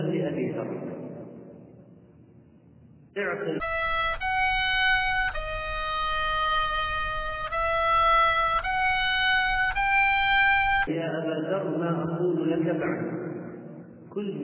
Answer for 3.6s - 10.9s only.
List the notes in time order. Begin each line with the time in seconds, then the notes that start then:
3.60 E5
4.20 F#5
5.33 D#5
7.50 E5
8.63 F#5
9.75 G5